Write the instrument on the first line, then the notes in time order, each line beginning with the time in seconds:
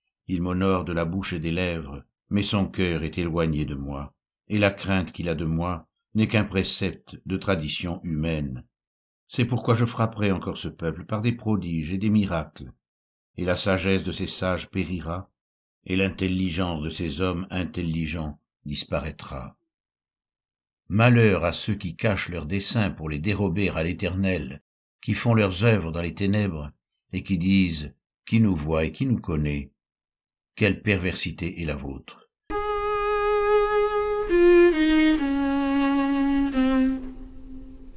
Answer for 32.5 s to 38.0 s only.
viola
32.50 G#4
34.29 F4
34.72 D#4
35.18 C#4
36.52 C4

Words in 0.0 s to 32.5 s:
il m'honore de la bouche et des lèvres, mais son cœur est éloigné de moi et la crainte qu'il a de moi n'est qu'un précepte de tradition humaine. C'est pourquoi je frapperai encore ce peuple par des prodiges et des miracles, et la sagesse de ces sages périra, et l'intelligence de ces hommes intelligents disparaîtra. Malheur à ceux qui cachent leurs desseins pour les dérober à l'Éternel, qui font leurs œuvres dans les ténèbres, et qui disent Qui nous voit et qui nous connaît? Quelle perversité est la vôtre!